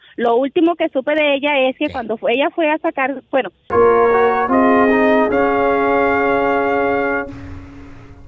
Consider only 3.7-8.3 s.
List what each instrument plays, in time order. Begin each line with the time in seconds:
3.70 tuba A#3, trombone F4, horn A#4, trumpet C#5
4.12 trombone F#4
4.48 tuba C4, trombone F4, horn G#4, trumpet D#5
4.90 trombone D#4
5.30 tuba C#4, trombone C#4, trumpet F5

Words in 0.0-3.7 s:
lo último que supe de ella es que ¿Qué? cuando fue, ella fue a sacar, bueno,